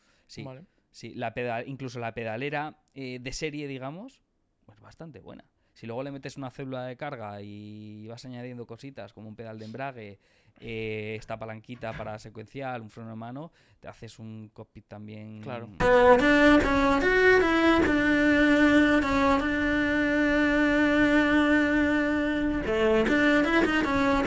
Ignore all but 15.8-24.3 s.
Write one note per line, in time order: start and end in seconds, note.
15.80 16.19 B3
16.19 16.59 D4
16.64 17.01 C#4
17.01 17.40 F#4
17.40 17.81 E4
17.86 19.02 D4
19.02 19.40 C#4
19.40 22.62 D4
22.66 23.06 A3
23.08 23.44 D4
23.44 23.64 E4
23.65 23.84 D#4
23.84 24.25 C#4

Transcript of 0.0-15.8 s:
Sí, Vale. sí la pedal, incluso la pedalera eh, de serie, digamos, es bastante buena. Si luego le metes una célula de carga y vas añadiendo cositas como un pedal de embrague, eh, esta palanquita para secuencial, un freno de mano, te haces un cockpit también Claro.